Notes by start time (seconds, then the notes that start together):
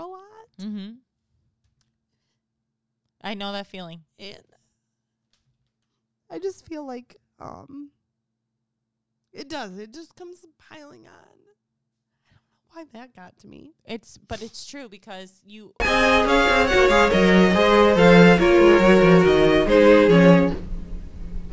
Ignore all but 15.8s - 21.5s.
15.80 C4 G#4 D#5 G#5
16.25 C#4 C#5 F5
16.49 C4
16.66 F#4 F#5
16.74 A#3
16.88 G#3 G#4 F5
17.10 F#3 A#4 D#5
17.53 G#3 G#4 C5
17.95 F3 A4 F5
18.38 A#3 F4 A#4 C#5
18.59 G#3
18.79 F#3 F#4
19.02 F3
19.25 D#3 D#5
19.65 G#3 D#4 G#4 C5
20.07 F3 C#4 C#5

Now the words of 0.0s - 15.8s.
a lot. Mm-hmm. I know that feeling. and I just feel like um it does. It just comes piling on. I don't know why that got to me. It's but it's true because you